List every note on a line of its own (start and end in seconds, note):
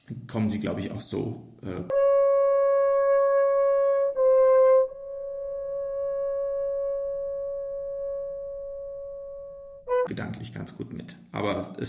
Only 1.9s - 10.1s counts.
1.90 4.12 C#5
4.15 4.88 C5
4.88 9.87 C#5
9.87 10.06 B4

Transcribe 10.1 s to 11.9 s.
gedanklich ganz gut mit. Aber es